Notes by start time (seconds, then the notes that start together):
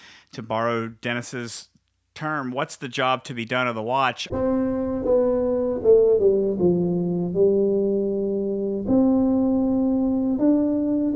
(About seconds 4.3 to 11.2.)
4.32 C4
5.04 B3
5.83 A3
6.20 G3
6.59 F3
7.33 G3
8.87 C4
10.38 D4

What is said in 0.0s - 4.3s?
to borrow Dennis's term, what's the job to be done of the watch?